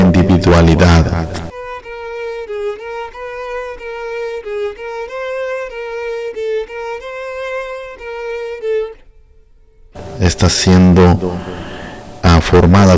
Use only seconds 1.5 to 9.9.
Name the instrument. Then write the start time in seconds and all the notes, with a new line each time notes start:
violin
1.50 B4
1.83 A#4
2.46 G#4
2.78 A#4
3.12 B4
3.78 A#4
4.43 G#4
4.76 A#4
5.08 C5
5.69 A#4
6.34 A4
6.67 A#4
7.00 C5
7.98 A#4
8.60 A4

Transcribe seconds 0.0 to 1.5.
individualidad